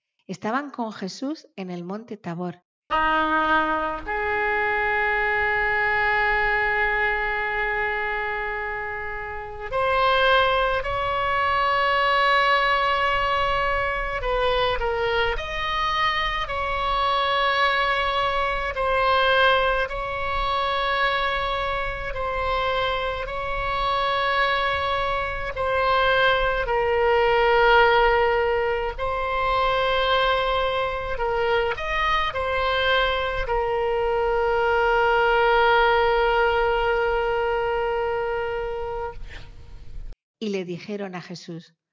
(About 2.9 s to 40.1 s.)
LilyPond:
\new Staff \with { instrumentName = "oboe" } { \time 4/4 \tempo 4 = 53 dis'4 gis'2.~ | gis'2 c''4 cis''4~ | cis''2 b'8 ais'8 dis''4 | cis''2 c''4 cis''4~ |
cis''4 c''4 cis''2 | c''4 ais'2 c''4~ | c''4 ais'8 dis''8 c''4 ais'4~ | ais'1 | }